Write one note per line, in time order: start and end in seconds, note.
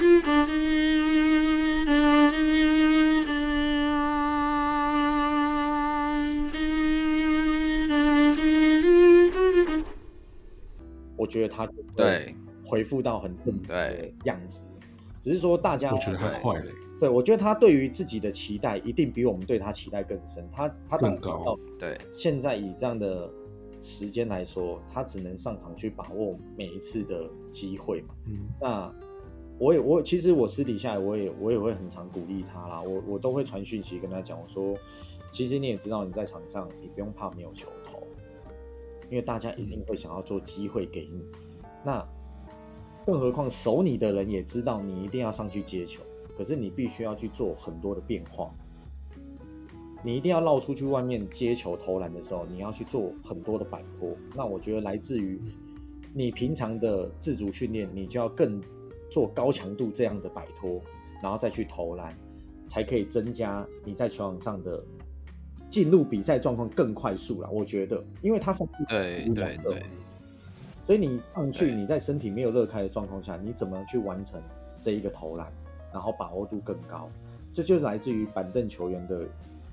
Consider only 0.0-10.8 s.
0.00 0.23 F4
0.25 0.47 D4
0.47 1.86 D#4
1.86 2.32 D4
2.32 3.25 D#4
3.26 6.51 D4
6.53 7.89 D#4
7.89 8.35 D4
8.37 8.82 D#4
8.82 9.29 F4
9.34 9.53 F#4
9.53 9.65 F4
9.68 9.79 D#4